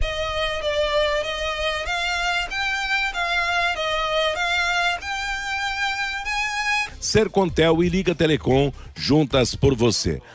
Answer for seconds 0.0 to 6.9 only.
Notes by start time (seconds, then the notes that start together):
0.01 D#5
0.61 D5
1.23 D#5
1.85 F5
2.50 G5
3.13 F5
3.75 D#5
4.35 F5
5.01 G5
6.24 G#5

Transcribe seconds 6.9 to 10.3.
Sercontel e Liga Telecom juntas por você.